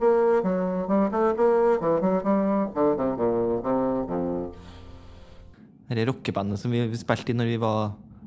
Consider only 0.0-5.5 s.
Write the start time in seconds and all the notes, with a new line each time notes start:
0.00 A#3
0.42 F#3
0.87 G3
1.11 A3
1.36 A#3
1.80 E3
2.01 F#3
2.23 G3
2.74 D3
2.96 C3
3.16 A#2
3.62 C3
4.06 F2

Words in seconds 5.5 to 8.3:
det rockebandet som vi spilte i når vi var,